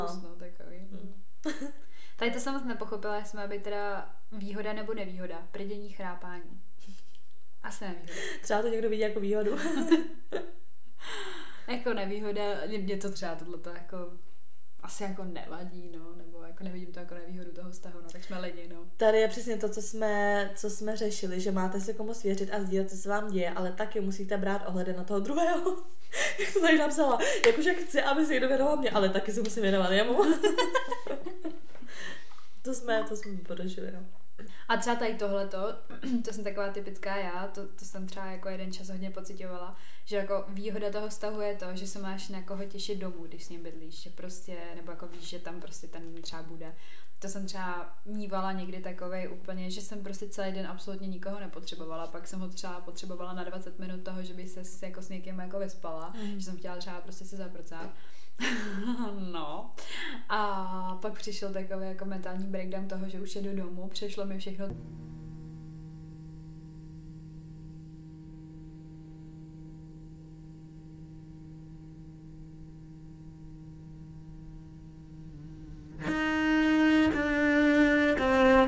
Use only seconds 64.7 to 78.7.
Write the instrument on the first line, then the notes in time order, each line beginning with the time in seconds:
cello
64.70 D#3
76.07 D#4
77.13 D4
78.18 C4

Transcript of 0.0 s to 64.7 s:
Růst, no takový. Hmm. Tady to jsem moc nepochopila, jestli má být teda výhoda nebo nevýhoda. Prdění chrápání. Asi nevýhoda. Třeba to někdo vidí jako výhodu. jako nevýhoda, mě to třeba tohle jako asi jako nevadí, no, nebo jako nevidím to jako nevýhodu toho vztahu, no, tak jsme lidi, no. Tady je přesně to, co jsme, co jsme řešili, že máte se komu svěřit a sdílet, co se vám děje, ale taky musíte brát ohledy na toho druhého. Jak to tady napsala, jakože chci, aby se někdo věnoval mě, ale taky se musím věnovat jemu. to jsme, to jsme podařili, no. A třeba tady tohleto, to jsem taková typická já, to, to jsem třeba jako jeden čas hodně pocitovala, že jako výhoda toho vztahu je to, že se máš na koho těšit domů, když s ním bydlíš, že prostě, nebo jako víš, že tam prostě ten třeba bude. To jsem třeba mývala někdy takovej úplně, že jsem prostě celý den absolutně nikoho nepotřebovala, pak jsem ho třeba potřebovala na 20 minut toho, že by se jako s někým jako vyspala, mm. že jsem chtěla třeba prostě se zaprcat. no. A pak přišel takový jako mentální breakdown toho, že už jedu domů, přešlo mi všechno